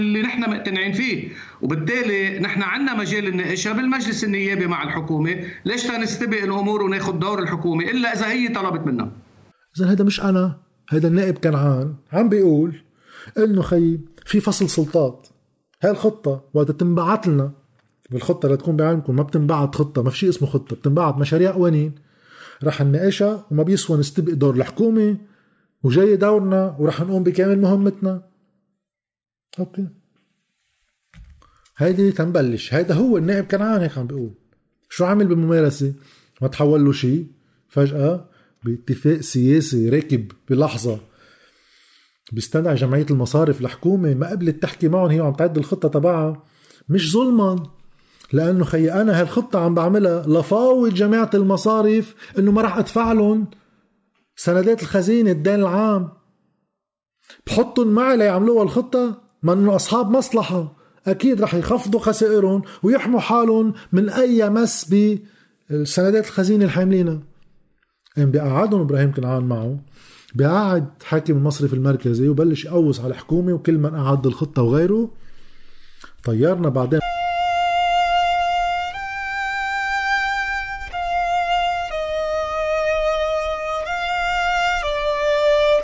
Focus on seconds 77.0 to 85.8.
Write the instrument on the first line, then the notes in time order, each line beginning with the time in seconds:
violin
77.00 F5
78.93 G5
80.92 F5
81.90 D#5
83.85 F5
84.82 D5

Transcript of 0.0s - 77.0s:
اللي نحن مقتنعين فيه. وبالتالي نحن عندنا مجال نناقشها بالمجلس النيابي مع الحكومة. ليش تنستبق الأمور وناخذ دور الحكومة؟ إلا إذا هي طلبت منا. إذا هذا مش أنا هذا النائب كنعان عم بيقول إنه خي في فصل سلطات. هاي الخطة وقت تنبعت لنا بالخطة لتكون بعلمكم ما بتنبعت خطة ما في شيء اسمه خطة بتنبعت مشاريع قوانين. رح نناقشها وما بيسوى نستبق دور الحكومة وجاي دورنا ورح نقوم بكامل مهمتنا. أوكي. هيدي تنبلش. هيدا هو النائب كنعان هيك عم بيقول. شو عمل بالممارسة؟ ما تحول له شيء. فجأة باتفاق سياسي راكب بلحظة بيستدعي جمعية المصارف الحكومة ما قبلت تحكي معهم هي عم تعد الخطة تبعها. مش ظلما. لأنه خي أنا هالخطة عم بعملها لفاوض جماعة المصارف إنه ما رح أدفع لهم سندات الخزينة الدين العام. بحطهم معي ليعملوها الخطة ما إنه أصحاب مصلحة. أكيد رح يخفضوا خسائرهم ويحموا حالهم من أي مس بالسندات الخزينة الحاملينها قام بقعدهم إبراهيم كنعان معه بقعد حاكم المصرف المركزي وبلش يقوص على الحكومة وكل من أعد الخطة وغيره. طيرنا بعدين